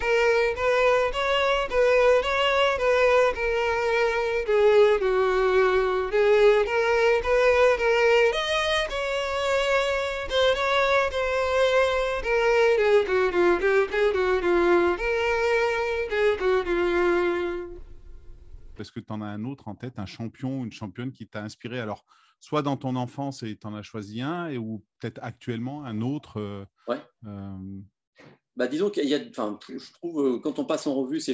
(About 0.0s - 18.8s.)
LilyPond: \new Staff \with { instrumentName = "violin" } { \time 4/4 \tempo 4 = 108 ais'4 b'4 cis''4 b'4 | cis''4 b'4 ais'2 | gis'4 fis'2 gis'4 | ais'4 b'4 ais'4 dis''4 |
cis''2~ cis''8 c''8 cis''4 | c''2 ais'4 gis'8 fis'8 | f'8 g'8 gis'8 fis'8 f'4 ais'4~ | ais'4 gis'8 fis'8 f'2 | }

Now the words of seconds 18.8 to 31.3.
est-ce que tu en as un autre en tête, un champion, une championne qui t'a inspiré? Alors, soit dans ton enfance et tu en as choisi un, et, ou peut-être actuellement un autre ouais bah, disons qu'il y a, enfin, je trouve, euh, quand on passe en revue ces